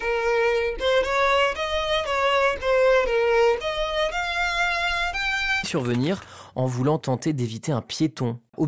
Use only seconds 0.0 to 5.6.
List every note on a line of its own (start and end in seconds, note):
0.00 0.76 A#4
0.79 1.03 C5
1.03 1.54 C#5
1.55 2.05 D#5
2.05 2.56 C#5
2.61 3.05 C5
3.05 3.57 A#4
3.60 4.11 D#5
4.11 5.13 F5
5.13 5.63 G5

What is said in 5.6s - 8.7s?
survenir en voulant tenter d'éviter un piéton, ou